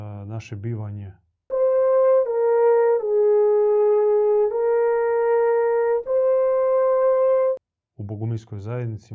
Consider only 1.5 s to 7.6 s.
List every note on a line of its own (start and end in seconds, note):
1.50 2.26 C5
2.26 2.99 A#4
2.99 4.50 G#4
4.50 6.02 A#4
6.05 7.57 C5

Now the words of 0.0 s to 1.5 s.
naše bivanje